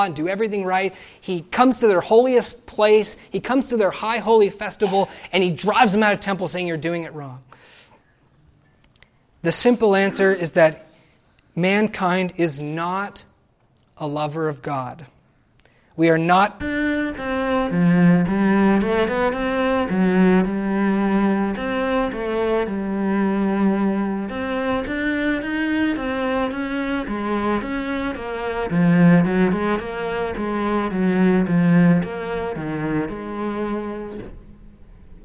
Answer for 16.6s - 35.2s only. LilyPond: \new Staff \with { instrumentName = "cello" } { \time 4/4 \tempo 4 = 109 d'4 c'4 f4 g4 | a8 b8 c'4 fis4 g4~ | g4 c'4 a4 g4~ | g2 c'4 d'4 |
dis'4 c'4 cis'4 gis4 | cis'4 ais4 f4 fis8 gis8 | ais4 gis4 fis4 f4 | ais4 dis4 gis2 | }